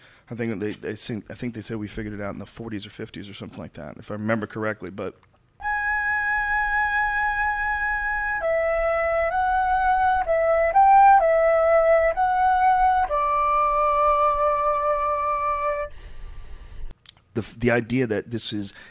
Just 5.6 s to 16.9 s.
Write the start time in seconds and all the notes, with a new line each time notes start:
5.60 G#5
8.41 E5
9.30 F#5
10.25 E5
10.73 G5
11.20 E5
12.14 F#5
13.08 D5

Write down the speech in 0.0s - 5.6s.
I think they, they think, I think they said we figured it out in the 40s or 50s or something like that, if I remember correctly. But